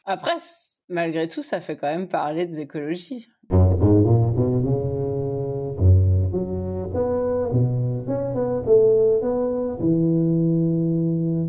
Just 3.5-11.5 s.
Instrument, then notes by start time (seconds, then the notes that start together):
tuba
3.50 F#2
3.80 G#2
4.04 A#2
4.36 B2
4.63 C#3
5.78 F#2
6.32 F#3
6.94 B3
7.52 B2
8.07 C#4
8.34 B3
8.66 A3
9.21 B3
9.80 E3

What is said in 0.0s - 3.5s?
après malgré tout ça fait quand même parler d'écologie